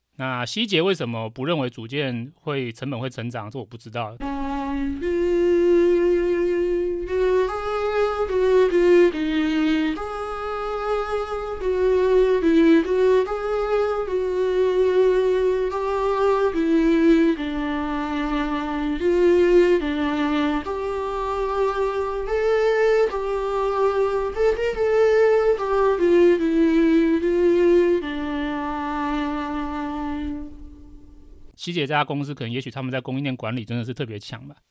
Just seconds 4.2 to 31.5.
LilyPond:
\new Staff \with { instrumentName = "viola" } { \time 4/4 \tempo 4 = 73 cis'4 f'2~ f'8 fis'8 | gis'4 fis'8 f'8 dis'4 gis'4~ | gis'4 fis'4 e'8 fis'8 gis'4 | fis'2 g'4 e'4 |
d'2 f'4 d'4 | g'2 a'4 g'4~ | g'8 a'16 ais'16 a'4 g'8 f'8 e'4 | f'4 d'2. | }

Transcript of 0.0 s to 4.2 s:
那希捷为什么不认为组件会成本会成长？这我不知道。